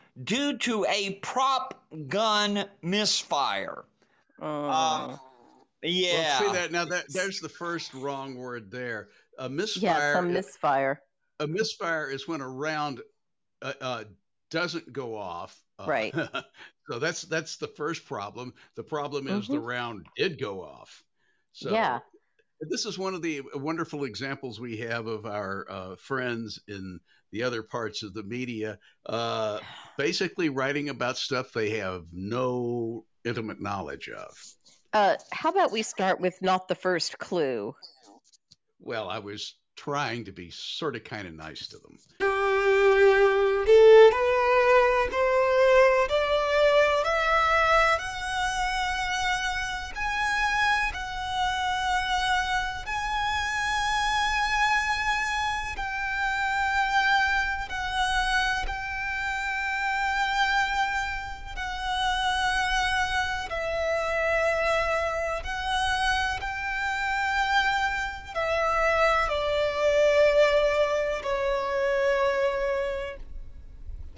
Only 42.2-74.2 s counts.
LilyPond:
\new Staff \with { instrumentName = "violin" } { \time 4/4 \tempo 4 = 62 g'4. a'8 b'4 c''4 | d''4 e''4 fis''2 | gis''4 fis''2 gis''4~ | gis''2 g''2 |
fis''4 g''2. | fis''2 e''2 | fis''4 g''2 e''4 | d''2 cis''2 | }